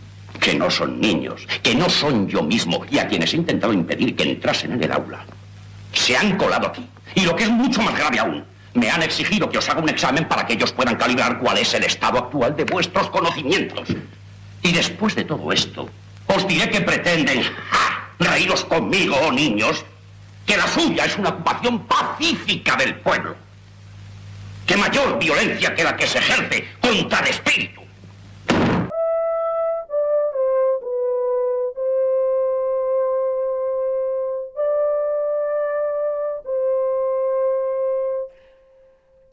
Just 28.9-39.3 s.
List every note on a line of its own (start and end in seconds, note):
28.90 29.84 E5
29.88 30.33 D5
30.33 30.80 C5
30.81 31.75 B4
31.75 34.55 C5
34.55 36.43 D5
36.44 38.32 C5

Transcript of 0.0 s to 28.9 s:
que no son niños, que no son yo mismo y a quienes he intentado impedir que entrasen en el aula, se han colado aquí. Y lo que es mucho más grave aún, me han exigido que os haga un examen para que ellos puedan calibrar cuál es el estado actual de vuestros conocimientos. Y después de todo esto, os diré que pretenden ¡ja! reíros conmigo, oh niños, que la suya es una ocupación pacífica del pueblo. Que mayor violencia que la que se ejerce contra el espíritu.